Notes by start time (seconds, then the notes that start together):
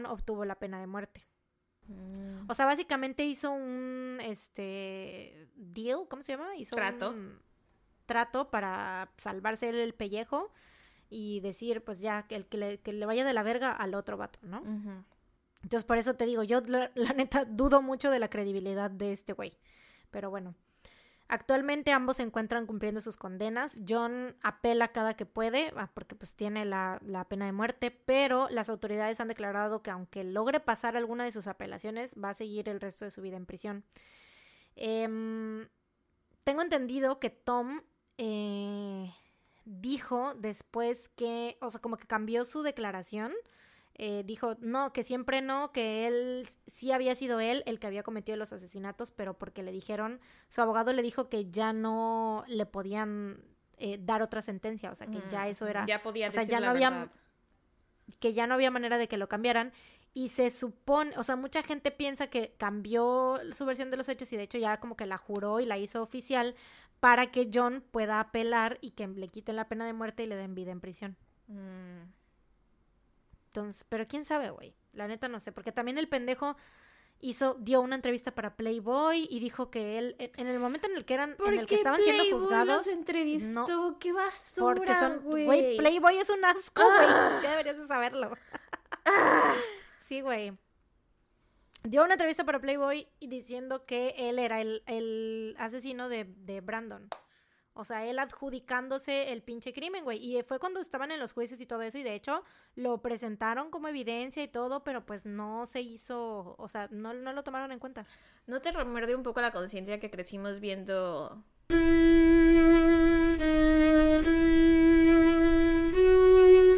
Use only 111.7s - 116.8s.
111.70 E4
113.38 D#4
114.24 E4
115.93 F#4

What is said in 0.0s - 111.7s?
obtuvo la pena de muerte. Mm. O sea, básicamente hizo un este deal, ¿cómo se llama? Hizo Trato. un trato para salvarse él el pellejo y decir, pues ya, que, el, que, le, que le vaya de la verga al otro vato, ¿no? Entonces, por eso te digo, yo la, la neta dudo mucho de la credibilidad de este güey. Pero bueno. Actualmente ambos se encuentran cumpliendo sus condenas. John apela cada que puede, ah, porque pues tiene la, la pena de muerte, pero las autoridades han declarado que aunque logre pasar alguna de sus apelaciones, va a seguir el resto de su vida en prisión. Em, tengo entendido que Tom eh, dijo después que, o sea, como que cambió su declaración. Eh, dijo, no, que siempre no, que él sí había sido él el que había cometido los asesinatos, pero porque le dijeron, su abogado le dijo que ya no le podían eh, dar otra sentencia, o sea, que ya eso era, Ya podía o sea, decir ya la no había, verdad. Que ya no había manera de que lo cambiaran y se supone, o sea, mucha gente piensa que cambió su versión de los hechos y de hecho ya como que la juró y la hizo oficial para que John pueda apelar y que le quiten la pena de muerte y le den vida en prisión. Mm. Entonces, pero quién sabe, güey. La neta no sé, porque también el pendejo hizo dio una entrevista para Playboy y dijo que él en el momento en el que eran ¿Por en el que estaban siendo juzgados los entrevistó? no, ¡Qué basura, porque son güey! Playboy es un asco, güey. Ya deberías de saberlo. sí, güey. Dio una entrevista para Playboy y diciendo que él era el, el asesino de, de Brandon. O sea, él adjudicándose el pinche crimen, güey. Y fue cuando estaban en los juicios y todo eso. Y de hecho, lo presentaron como evidencia y todo, pero pues no se hizo. O sea, no, no lo tomaron en cuenta. ¿No te remuerde un poco la conciencia que crecimos viendo